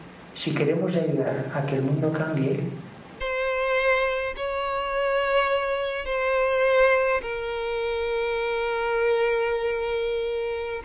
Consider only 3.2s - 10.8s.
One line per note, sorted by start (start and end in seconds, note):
3.20 4.34 C5
4.36 6.05 C#5
6.05 7.21 C5
7.22 10.82 A#4